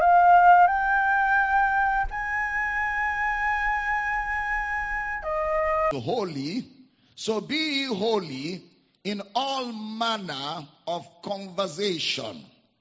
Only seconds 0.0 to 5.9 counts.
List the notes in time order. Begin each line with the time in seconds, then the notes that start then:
0.00 F5
0.67 G5
2.10 G#5
5.23 D#5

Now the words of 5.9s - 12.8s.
holy, so be ye holy in all manner of conversation.